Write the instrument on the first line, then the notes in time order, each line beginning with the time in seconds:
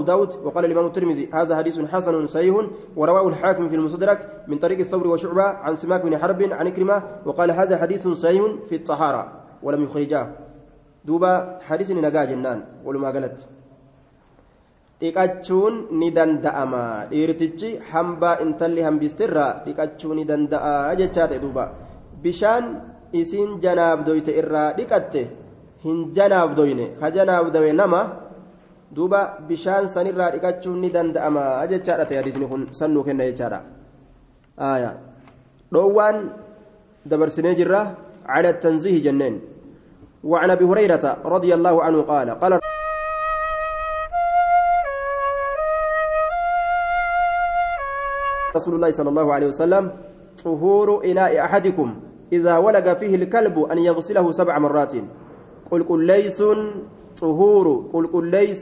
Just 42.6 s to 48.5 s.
flute
42.60 D#5
44.11 F5
44.84 C#5
45.55 D#5
46.29 F5
47.77 C#5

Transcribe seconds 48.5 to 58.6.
رسول الله صلى الله عليه وسلم طهور اناء احدكم اذا ولغ فيه الكلب ان يغسله سبع مرات قل قل ليس